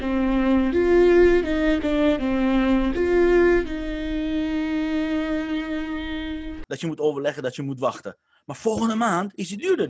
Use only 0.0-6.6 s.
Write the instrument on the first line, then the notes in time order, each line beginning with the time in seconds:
viola
0.00 C4
0.73 F4
1.43 D#4
1.81 D4
2.18 C4
2.94 F4
3.65 D#4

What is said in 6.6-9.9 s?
Dat je moet overleggen, dat je moet wachten. Maar volgende maand is het duurder.